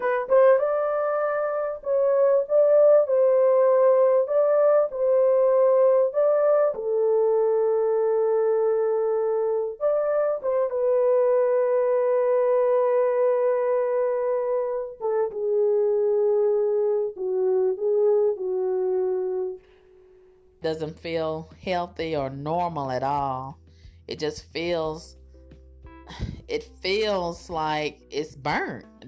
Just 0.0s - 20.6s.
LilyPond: \new Staff \with { instrumentName = "horn" } { \time 4/4 \tempo 4 = 98 b'8 c''8 d''2 cis''4 | d''4 c''2 d''4 | c''2 d''4 a'4~ | a'1 |
d''4 c''8 b'2~ b'8~ | b'1~ | b'8 a'8 gis'2. | fis'4 gis'4 fis'2 | }